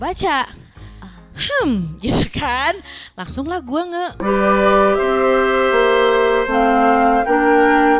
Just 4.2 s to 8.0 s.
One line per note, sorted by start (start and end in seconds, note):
4.20 4.96 G3
4.20 6.47 G4
4.20 4.98 B4
4.20 4.94 D5
4.94 5.71 C4
4.94 7.25 C5
4.94 6.46 E5
5.71 6.46 A#3
6.46 7.22 A3
6.46 7.23 C4
6.46 7.25 F5
7.25 7.99 A#3
7.25 7.99 D4
7.25 7.99 A#4
7.25 7.99 G5